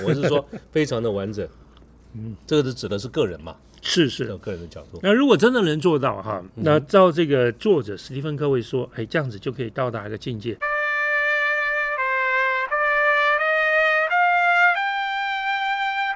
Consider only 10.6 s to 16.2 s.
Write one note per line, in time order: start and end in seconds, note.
10.61 11.97 D5
11.97 12.67 C5
12.70 13.38 D5
13.38 14.08 D#5
14.09 14.75 F5
14.75 16.14 G5